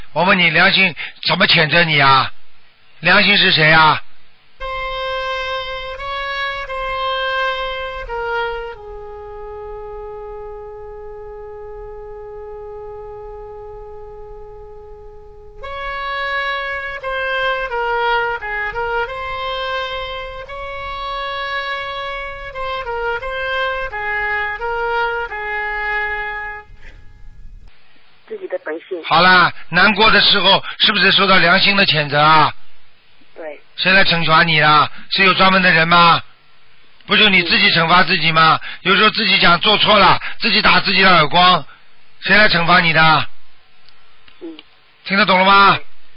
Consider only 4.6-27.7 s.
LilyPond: \new Staff \with { instrumentName = "oboe" } { \time 4/4 \tempo 4 = 87 c''2 cis''4 c''4~ | c''4 ais'4 gis'2~ | gis'1~ | gis'1 |
cis''2 c''4 ais'4 | gis'8 ais'8 c''2 cis''4~ | cis''2 c''8 ais'8 c''4 | gis'4 ais'4 gis'2 | }